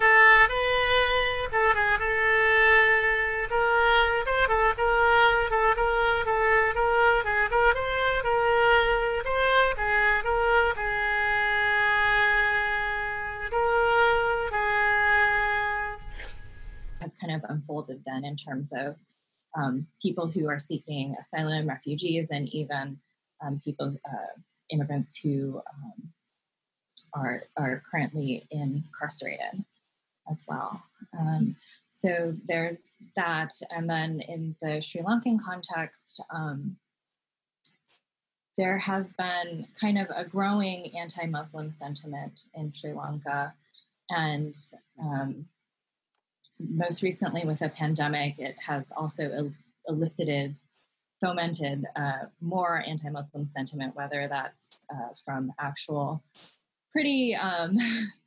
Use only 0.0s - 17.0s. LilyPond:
\new Staff \with { instrumentName = "oboe" } { \time 4/4 \tempo 4 = 120 a'4 b'2 a'8 gis'8 | a'2. ais'4~ | ais'8 c''8 a'8 ais'4. a'8 ais'8~ | ais'8 a'4 ais'4 gis'8 ais'8 c''8~ |
c''8 ais'2 c''4 gis'8~ | gis'8 ais'4 gis'2~ gis'8~ | gis'2. ais'4~ | ais'4 gis'2. | }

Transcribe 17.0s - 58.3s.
has kind of unfolded then in terms of um, people who are seeking asylum, refugees, and even um, people, uh, immigrants who um, are, are currently incarcerated as well. Um, so there's that. And then in the Sri Lankan context, um, there has been kind of a growing anti Muslim sentiment in Sri Lanka. And um, most recently, with the pandemic, it has also el- elicited, fomented uh, more anti Muslim sentiment, whether that's uh, from actual pretty um,